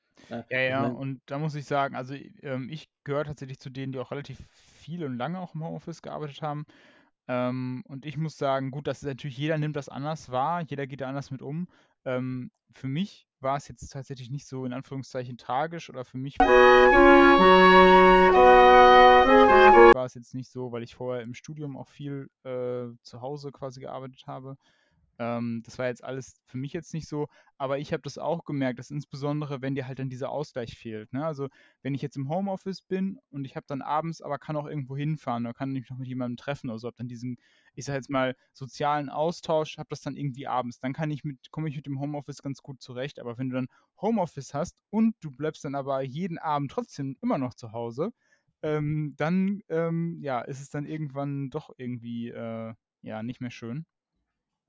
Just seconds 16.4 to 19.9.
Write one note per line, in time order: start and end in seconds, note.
16.40 16.91 B3
16.40 16.91 F#4
16.40 16.87 D#5
16.40 17.37 G#5
16.91 17.38 C#4
16.91 17.38 F4
16.91 18.32 C#5
17.38 18.31 F#3
17.38 19.26 F#4
17.38 18.30 A#5
18.30 19.23 B3
18.30 19.47 D#5
18.30 19.24 F#5
19.23 19.47 C4
19.23 19.48 G#4
19.23 19.93 G#5
19.47 19.72 G#3
19.47 19.72 F#4
19.47 19.70 C5
19.72 19.93 A#3
19.72 19.93 F4
19.72 19.93 C#5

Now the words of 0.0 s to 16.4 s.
Ja, ja, und da muss ich sagen, also ähm, ich gehöre tatsächlich zu denen, die auch relativ viel und lange auch im Homeoffice gearbeitet haben. Ähm, und ich muss sagen, gut, das ist natürlich, jeder nimmt das anders wahr, jeder geht da anders mit um. Ähm, für mich war es jetzt tatsächlich nicht so in Anführungszeichen tragisch oder für mich